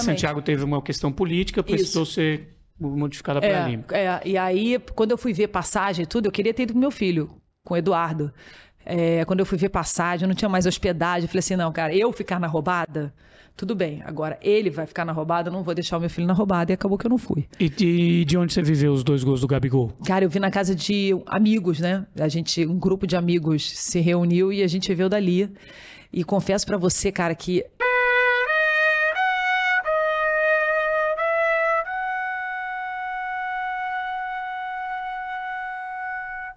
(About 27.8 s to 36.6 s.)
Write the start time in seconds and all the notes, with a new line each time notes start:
27.80 B4
28.46 D#5
29.15 F#5
29.84 D#5
31.16 E5
31.84 F#5